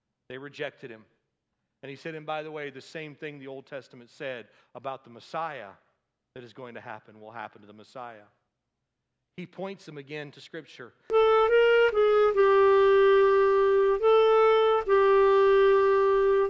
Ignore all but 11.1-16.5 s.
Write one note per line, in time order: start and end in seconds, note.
11.10 11.49 A4
11.49 11.90 A#4
11.92 12.33 G#4
12.34 13.99 G4
13.99 14.83 A4
14.86 16.50 G4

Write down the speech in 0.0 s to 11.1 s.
They rejected him. And he said, and by the way, the same thing the Old Testament said about the Messiah that is going to happen will happen to the Messiah. He points them again to Scripture.